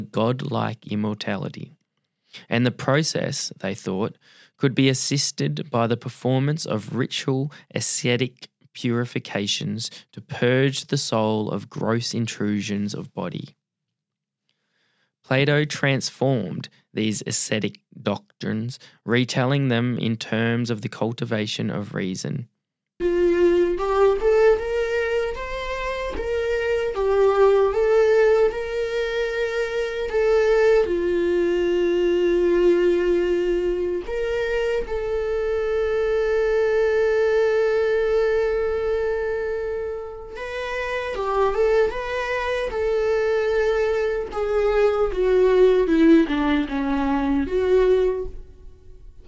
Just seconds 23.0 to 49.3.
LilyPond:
\new Staff \with { instrumentName = "viola" } { \time 4/4 \tempo 4 = 76 f'4 g'8 a'8 ais'4 c''4 | ais'4 g'4 a'4 ais'4~ | ais'4 a'4 f'2~ | f'2 ais'4 a'4~ |
a'1~ | a'2 b'4 g'8 a'8 | b'4 a'2 gis'4 | fis'4 e'8 d'8 cis'4 fis'4 | }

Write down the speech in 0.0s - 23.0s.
godlike immortality. And the process, they thought, could be assisted by the performance of ritual ascetic purifications to purge the soul of gross intrusions of body. Plato transformed these ascetic doctrines, retelling them in terms of the cultivation of reason.